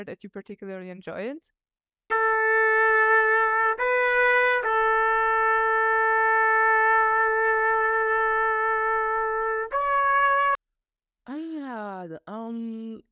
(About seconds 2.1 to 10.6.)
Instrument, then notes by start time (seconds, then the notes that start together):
trumpet
2.10 A4
3.78 B4
4.64 A4
9.71 C#5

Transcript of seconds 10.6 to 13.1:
Ah, um,